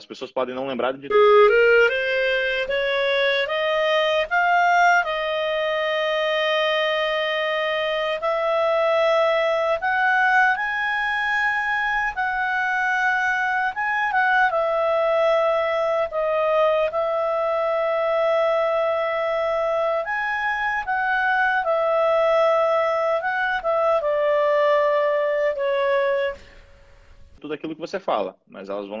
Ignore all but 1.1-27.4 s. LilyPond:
\new Staff \with { instrumentName = "clarinet" } { \time 4/4 \tempo 4 = 76 gis'8 ais'8 c''4 cis''4 dis''4 | f''4 dis''2.~ | dis''4 e''2 fis''4 | gis''2 fis''2 |
gis''8 fis''8 e''2 dis''4 | e''1 | gis''4 fis''4 e''2 | fis''8 e''8 d''2 cis''4 | }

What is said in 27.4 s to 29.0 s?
tudo aquilo que você fala, mas elas vão